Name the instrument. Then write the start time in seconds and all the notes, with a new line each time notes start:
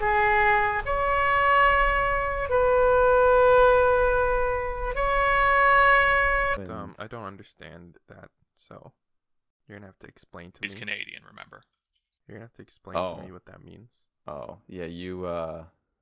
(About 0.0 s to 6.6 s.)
oboe
0.00 G#4
0.85 C#5
2.49 B4
4.95 C#5